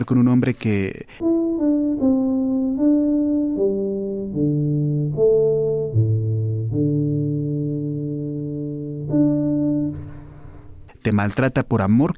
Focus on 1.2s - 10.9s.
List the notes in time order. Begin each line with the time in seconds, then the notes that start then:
1.20 E4
1.58 D4
2.00 C4
2.77 D4
3.56 G3
4.33 D3
5.15 A3
5.93 A2
6.71 D3
9.10 D4